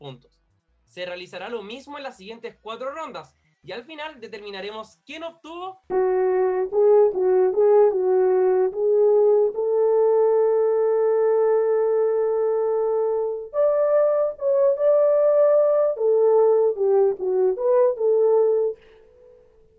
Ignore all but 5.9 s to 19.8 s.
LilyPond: \new Staff \with { instrumentName = "horn" } { \time 4/4 \tempo 4 = 149 fis'2 gis'4 fis'4 | gis'4 fis'2 gis'4~ | gis'4 a'2.~ | a'1~ |
a'2. d''4~ | d''4 cis''4 d''2~ | d''4 a'2 g'4 | fis'4 b'4 a'2 | }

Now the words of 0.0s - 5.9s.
puntos. Se realizará lo mismo en las siguientes cuatro rondas y al final determinaremos quién obtuvo